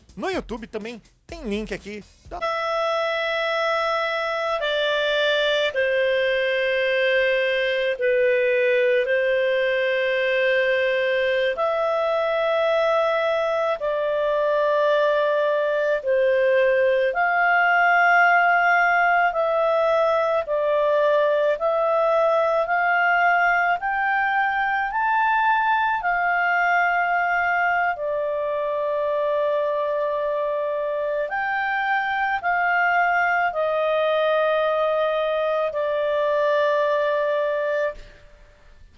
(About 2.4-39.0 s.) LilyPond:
\new Staff \with { instrumentName = "clarinet" } { \time 4/4 \tempo 4 = 54 e''2 d''4 c''4~ | c''4 b'4 c''2~ | c''16 e''2 d''4.~ d''16~ | d''16 c''4 f''2 e''8.~ |
e''16 d''4 e''4 f''4 g''8.~ | g''16 a''4 f''4.~ f''16 d''4~ | d''2 g''4 f''4 | dis''2 d''2 | }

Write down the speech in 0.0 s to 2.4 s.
No YouTube também tem link aqui da